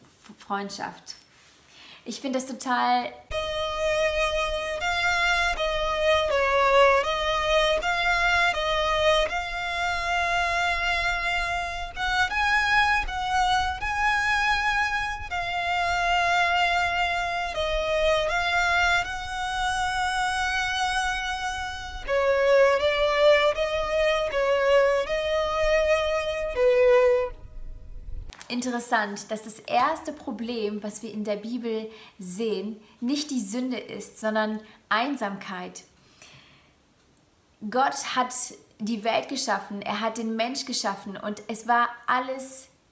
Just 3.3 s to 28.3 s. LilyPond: \new Staff \with { instrumentName = "violin" } { \time 4/4 \tempo 4 = 80 dis''2 f''4 dis''4 | cis''4 dis''4 f''4 dis''4 | f''2.~ f''8 fis''8 | gis''4 fis''4 gis''2 |
f''2. dis''4 | f''4 fis''2.~ | fis''4 cis''4 d''4 dis''4 | cis''4 dis''2 b'4 | }